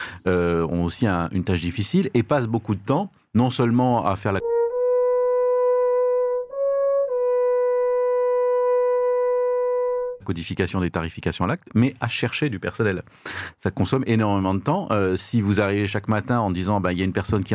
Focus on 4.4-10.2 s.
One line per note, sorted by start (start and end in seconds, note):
4.40 4.69 A#4
4.69 6.48 B4
6.49 7.08 C#5
7.08 10.19 B4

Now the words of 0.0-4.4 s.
ont aussi une tâche difficile, et passent beaucoup de temps non seulement à faire la